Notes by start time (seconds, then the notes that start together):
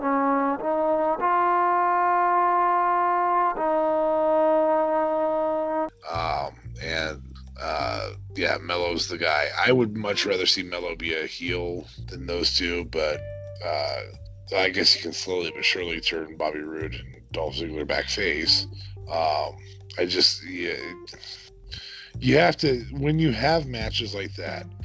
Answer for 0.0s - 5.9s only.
0.00 C#4
0.59 D#4
1.20 F4
3.56 D#4